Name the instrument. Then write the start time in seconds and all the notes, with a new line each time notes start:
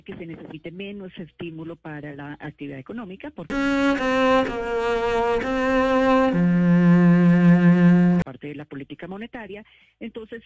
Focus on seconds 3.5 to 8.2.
cello
3.50 C#4
3.98 C4
4.47 A#3
5.42 C4
6.32 F3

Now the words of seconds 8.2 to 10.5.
parte de la política monetaria. Entonces